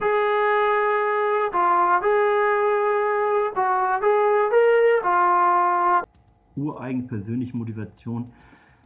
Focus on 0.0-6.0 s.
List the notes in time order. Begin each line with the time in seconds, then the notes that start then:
0.00 G#4
1.52 F4
2.01 G#4
3.55 F#4
4.01 G#4
4.51 A#4
5.03 F4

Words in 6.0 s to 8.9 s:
ureigen persönliche Motivation,